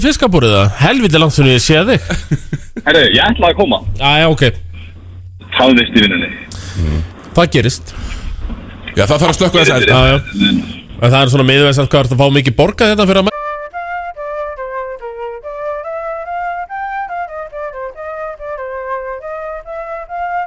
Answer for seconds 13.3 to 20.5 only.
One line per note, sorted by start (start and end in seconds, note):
13.30 13.71 D5
13.72 14.14 F5
14.15 14.56 D5
14.56 14.99 C5
15.00 15.42 A#4
15.42 15.83 D5
15.83 16.25 E5
16.25 16.67 F5
16.69 17.08 G5
17.08 17.27 F5
17.27 17.49 D#5
17.51 17.72 D5
17.72 17.93 C5
17.94 18.37 D#5
18.39 18.57 D5
18.57 19.20 C5
19.20 19.62 D#5
19.64 20.07 E5
20.08 20.46 F5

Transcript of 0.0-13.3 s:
fiskabúrið það? Helviti langt sem ég sé þig. Herru, ég ætlaði að koma. Já, já, ok. Táðist í vinnunni. Það gerist. Já, það þarf að slökka þess Já, já. En það er svona miðvegs að hvað er að fá mikið borgað þetta fyrir að